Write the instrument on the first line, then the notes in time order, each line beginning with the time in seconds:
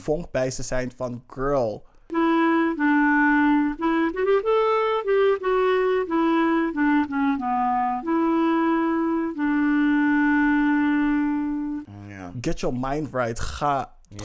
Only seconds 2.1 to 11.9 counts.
clarinet
2.10 E4
2.75 D4
3.78 E4
4.13 F#4
4.24 G4
4.42 A4
5.04 G4
5.40 F#4
6.07 E4
6.72 D4
7.08 C#4
7.37 B3
8.03 E4
9.34 D4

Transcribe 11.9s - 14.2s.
Ja. Get your mind right. Ga, Ja.